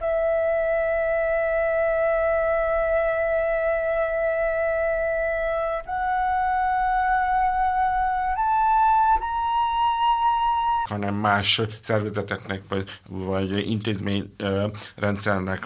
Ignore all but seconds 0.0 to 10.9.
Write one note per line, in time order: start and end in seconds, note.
0.00 5.83 E5
5.85 8.35 F#5
8.35 9.19 A5
9.20 10.86 A#5